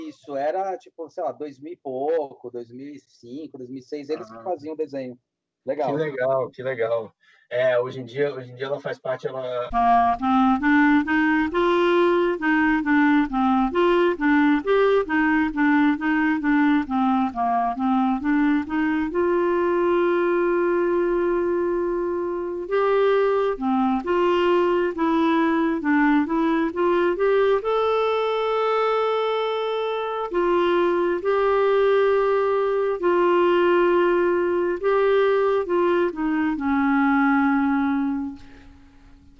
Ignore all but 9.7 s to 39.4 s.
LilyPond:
\new Staff \with { instrumentName = "clarinet" } { \time 4/4 \tempo 4 = 67 ais8 c'8 d'8 dis'8 f'4 dis'8 d'8 | c'8 f'8 d'8 g'8 dis'8 d'8 dis'8 d'8 | c'8 ais8 c'8 d'8 dis'8 f'4.~ | f'2~ f'8 g'4 c'8 |
f'4 e'4 d'8 e'8 f'8 g'8 | a'2. f'4 | g'2 f'2 | g'4 f'8 dis'8 cis'2 | }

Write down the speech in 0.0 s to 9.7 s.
Isso, era tipo, sei lá, 2000 e pouco, 2005, 2006, eles ah. que faziam o desenho. Legal. Que legal, que legal. É, hoje em dia, hoje em dia ela faz parte, ela,